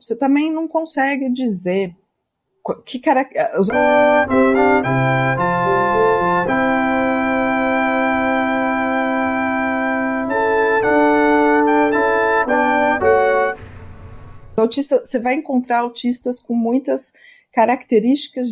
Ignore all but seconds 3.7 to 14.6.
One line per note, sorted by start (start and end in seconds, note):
3.70 4.25 B3
3.70 4.26 D4
3.70 4.26 D5
3.70 4.26 G5
4.26 4.54 C4
4.26 4.84 C4
4.26 4.85 G4
4.26 4.55 E5
4.55 4.83 D4
4.55 4.82 F5
4.83 5.37 C3
4.83 5.36 E4
4.83 10.30 C5
4.83 5.37 G5
5.36 5.64 F3
5.36 6.45 F4
5.36 6.47 A5
5.64 5.91 G3
5.92 6.19 A3
6.19 6.46 F3
6.46 10.26 C4
6.46 10.81 E4
6.46 10.29 G5
10.26 10.81 C#4
10.26 12.46 A4
10.26 10.82 A5
10.81 11.91 D4
10.81 11.94 D4
10.81 11.64 F#5
11.66 11.91 G5
11.91 12.45 C#4
11.91 12.47 E4
11.91 12.46 A5
12.45 13.00 B3
12.45 13.00 D4
12.45 13.00 D5
12.45 13.02 G5
13.00 13.55 A3
13.00 13.54 F#4
13.00 13.54 C#5
13.00 13.58 F#5